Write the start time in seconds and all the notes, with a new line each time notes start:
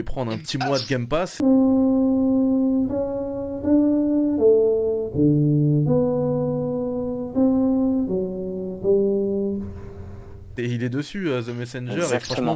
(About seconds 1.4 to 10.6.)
1.40 C4
2.88 C#4
3.63 D4
4.37 A3
5.14 D3
5.85 B3
7.35 C4
8.07 F#3
8.82 G3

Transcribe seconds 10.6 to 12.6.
et il est dessus, euh, The Messenger, et franchement,